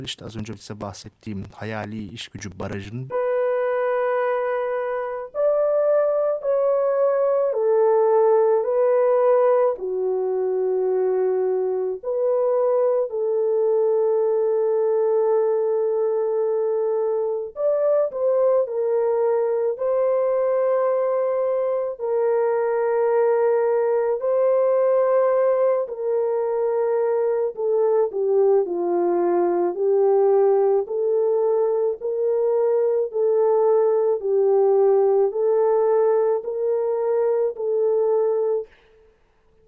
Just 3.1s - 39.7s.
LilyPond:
\new Staff \with { instrumentName = "horn" } { \time 4/4 \tempo 4 = 54 b'2 d''4 cis''4 | a'4 b'4 fis'2 | b'4 a'2.~ | a'4 d''8 c''8 ais'4 c''4~ |
c''4 ais'2 c''4~ | c''8 ais'4. a'8 g'8 f'4 | g'4 a'4 ais'4 a'4 | g'4 a'4 ais'4 a'4 | }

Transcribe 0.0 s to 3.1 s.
işte az önce size bahsettiğim hayali iş gücü barajının